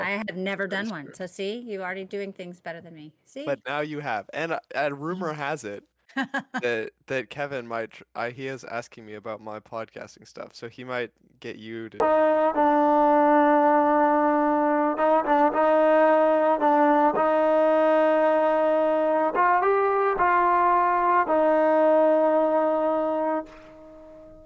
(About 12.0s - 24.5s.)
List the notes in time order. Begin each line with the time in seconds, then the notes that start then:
12.00 D#4
12.54 D4
14.97 D#4
15.25 D4
15.53 D#4
16.59 D4
17.15 D#4
19.35 F4
19.62 G4
20.18 F4
21.27 D#4